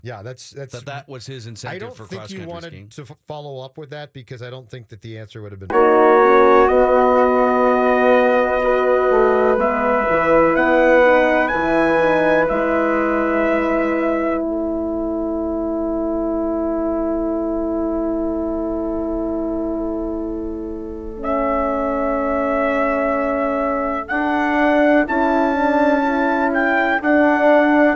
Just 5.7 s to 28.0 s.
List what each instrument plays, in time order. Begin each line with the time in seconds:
5.70 bassoon A#3, horn D#4, flute F#4, trumpet C#5
6.22 horn C#4
6.67 horn B3, bassoon B3, trumpet D#5
8.61 horn F#4, flute B4
9.10 bassoon A3
9.56 bassoon G#3, horn B3, trumpet E5
10.09 bassoon E3, horn E4
10.54 bassoon B3, trumpet F#5
11.02 horn D#4
11.47 bassoon E3, horn E4, trumpet G#5
11.98 horn D#4
12.48 bassoon G#3, horn E4, trumpet E5
14.41 bassoon A3, flute A4, trumpet C#5
21.16 horn C#4
21.23 trumpet E5
24.08 bassoon D4, horn D4, trumpet F#5
25.06 bassoon C#4, horn E4, trumpet A5
25.54 horn D4
26.02 horn E4
26.53 trumpet G5
26.99 horn D4, bassoon D4, trumpet F#5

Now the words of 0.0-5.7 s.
Yeah, that's that's That that was his incentive I don't for think you wanted skiing. to follow up with that because I don't think that the answer would have been